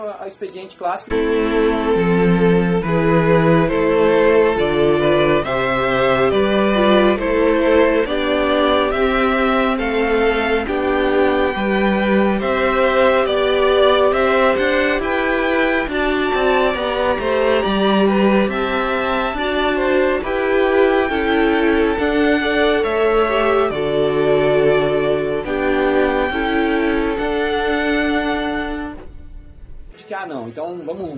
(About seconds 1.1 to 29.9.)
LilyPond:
<<
  \new Staff \with { instrumentName = "violin" } { \time 4/4 \tempo 4 = 69 a'2 b'4 c''4 | d''4 e''4 d''4 c''4 | d''4 e''4 f''4 g''4~ | g''4 e''4 d''4 e''8 fis''8 |
g''4 a''4 ais''2 | a''2 g''2 | fis''4 e''4 d''2 | g''2 fis''2 | }
  \new Staff \with { instrumentName = "violin" } { \time 4/4 e'4 a'4 gis'4 a'4~ | a'8 b'8 c''4 b'4 a'4 | g'2 a'4 g'4 | b'4 c''4 d''4 c''4 |
b'4 d''4. c''8 d''8 b'8 | e''4 d''8 c''8 b'4 a'4~ | a'8 d''8 cis''4 a'2 | g'4 a'2. | }
  \new Staff \with { instrumentName = "viola" } { \time 4/4 c'2 e'2 | f'4 g'4. f'8 e'4 | d'4 c'2 d'4 | g'1~ |
g'4 fis'4 g'2~ | g'4 fis'4 g'4 e'4 | d'8 a'4 g'8 fis'2 | d'4 e'4 d'2 | }
  \new Staff \with { instrumentName = "cello" } { \time 4/4 a4 f4 e4 a4 | d4 c4 g4 a4 | b4 c'4 a4 b4 | g4 c'4 b4 c'8 d'8 |
e'4 d'8 c'8 b8 a8 g4 | c'4 d'4 e'4 cis'4 | d'4 a4 d2 | b4 cis'4 d'2 | }
>>